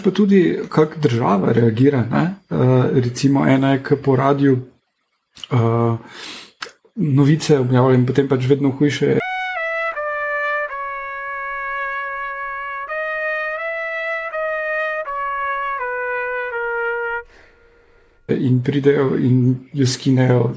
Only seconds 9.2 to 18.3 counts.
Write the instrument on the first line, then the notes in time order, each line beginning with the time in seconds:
trumpet
9.20 F#5
9.56 E5
9.95 D5
10.69 C#5
12.88 D#5
13.57 E5
14.31 D#5
15.05 C#5
15.79 B4
16.51 A#4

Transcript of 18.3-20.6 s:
in pridejo in jo skinejo